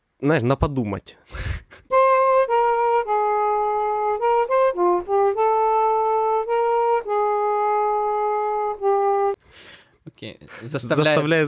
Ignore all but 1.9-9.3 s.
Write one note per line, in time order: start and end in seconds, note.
1.90 2.47 C5
2.47 3.04 A#4
3.04 4.19 G#4
4.19 4.47 A#4
4.48 4.73 C5
4.73 5.01 F4
5.06 5.34 G4
5.34 6.45 A4
6.45 7.02 A#4
7.04 8.76 G#4
8.78 9.34 G4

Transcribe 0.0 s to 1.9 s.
Знаєш, на подумать.